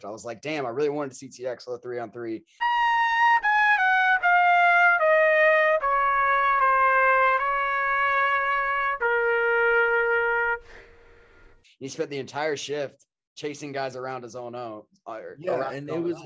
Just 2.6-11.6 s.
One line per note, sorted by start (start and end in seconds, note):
2.60 3.40 A#5
3.42 3.78 G#5
3.78 4.18 F#5
4.22 4.99 F5
4.99 5.79 D#5
5.81 6.60 C#5
6.60 7.38 C5
7.38 8.98 C#5
9.00 10.60 A#4